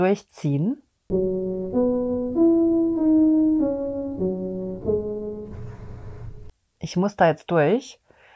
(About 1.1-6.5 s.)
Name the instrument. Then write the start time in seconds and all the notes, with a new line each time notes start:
tuba
1.10 F#3
1.72 B3
2.35 E4
2.96 D#4
3.59 C#4
4.19 F#3
4.85 G#3